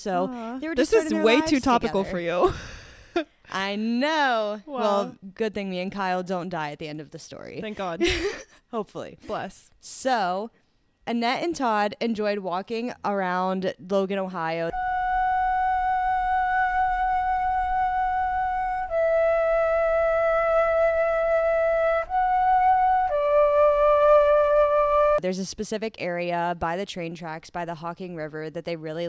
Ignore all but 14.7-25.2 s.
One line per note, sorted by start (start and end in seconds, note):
14.70 18.89 F#5
18.89 22.04 E5
22.06 23.09 F#5
23.09 25.18 D5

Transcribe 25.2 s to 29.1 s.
There's a specific area by the train tracks by the Hocking River that they really